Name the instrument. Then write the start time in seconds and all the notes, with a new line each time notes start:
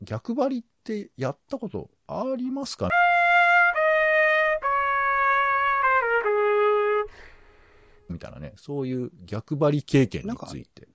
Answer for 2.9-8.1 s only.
trumpet
2.90 F5
3.74 D#5
4.62 C#5
5.82 C5
6.01 A#4
6.24 G#4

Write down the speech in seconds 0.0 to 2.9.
逆張りってやったことありますか？